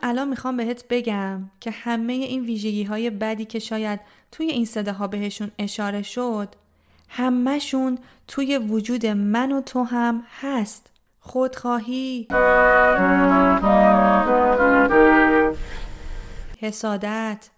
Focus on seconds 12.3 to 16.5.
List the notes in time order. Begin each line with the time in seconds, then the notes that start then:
12.30 B3 F#4 D#5
12.95 F#3 C#4 C#5
13.28 E4
13.60 G3 A#3 D#4 D#5
13.93 C#5
14.23 G#3 B3 B4
14.56 C#4 F4
14.88 D#3 D#4 G4 A#4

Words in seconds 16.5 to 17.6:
حسادت،